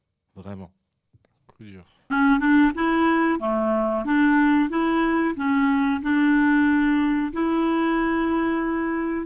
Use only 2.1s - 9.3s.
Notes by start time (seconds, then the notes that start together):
2.10 C#4
2.39 D4
2.75 E4
3.39 A3
4.04 D4
4.69 E4
5.35 C#4
6.02 D4
7.32 E4